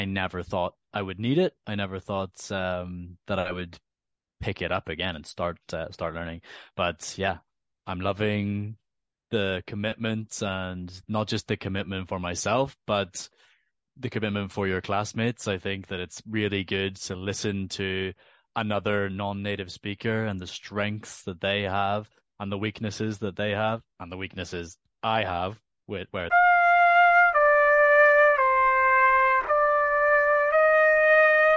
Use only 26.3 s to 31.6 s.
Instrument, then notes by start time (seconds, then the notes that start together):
trumpet
26.30 F5
27.33 D5
28.37 C5
29.47 D5
30.51 D#5